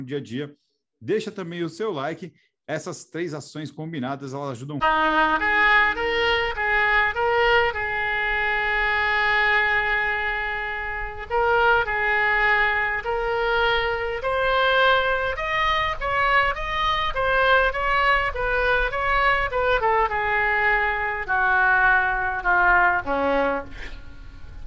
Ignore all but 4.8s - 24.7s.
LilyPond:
\new Staff \with { instrumentName = "oboe" } { \time 4/4 \tempo 4 = 102 dis'4 gis'4 ais'4 gis'4 | ais'4 gis'2.~ | gis'2. ais'4 | gis'2 ais'2 |
c''2 dis''4 cis''4 | dis''4 c''4 cis''4 b'4 | cis''4 b'8 a'8 gis'2 | fis'2 f'4 cis'4 | }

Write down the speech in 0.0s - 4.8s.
dia a dia. Deixa também o seu like. Essas três ações combinadas, elas ajudam